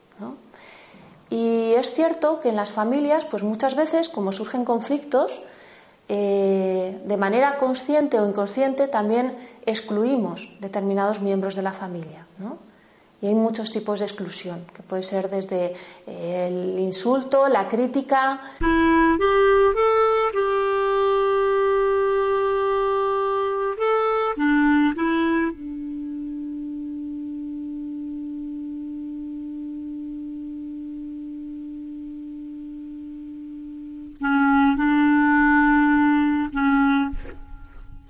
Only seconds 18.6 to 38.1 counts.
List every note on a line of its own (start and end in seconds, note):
18.61 19.18 E4
19.18 19.74 G4
19.74 20.32 A4
20.33 23.77 G4
23.77 24.35 A4
24.36 24.94 D4
24.95 25.51 E4
25.51 34.16 D4
34.20 34.76 C#4
34.76 36.49 D4
36.52 37.10 C#4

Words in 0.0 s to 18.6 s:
¿no? Y es cierto que en las familias, pues muchas veces, como surgen conflictos, eh, de manera consciente o inconsciente también excluimos determinados miembros de la familia. Y hay muchos tipos de exclusión, que puede ser desde eh, el insulto, la crítica,